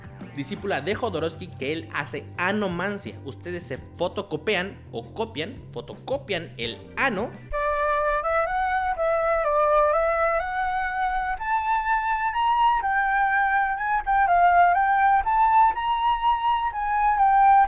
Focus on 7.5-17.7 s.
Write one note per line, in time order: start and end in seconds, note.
7.52 8.23 D5
8.23 8.46 E5
8.46 8.95 F#5
8.96 9.44 E5
9.44 9.92 D5
9.92 10.39 E5
10.39 11.36 F#5
11.38 12.33 A5
12.33 12.81 A#5
12.82 13.77 G5
13.77 14.01 G#5
14.05 14.27 G5
14.27 14.73 F5
14.73 15.22 G5
15.24 15.73 A5
15.74 16.71 A#5
16.72 17.18 G#5
17.18 17.66 G5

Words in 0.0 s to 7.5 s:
discípula de Jodorowsky, que él hace anomancia. Ustedes se fotocopian o copian, fotocopian el ano,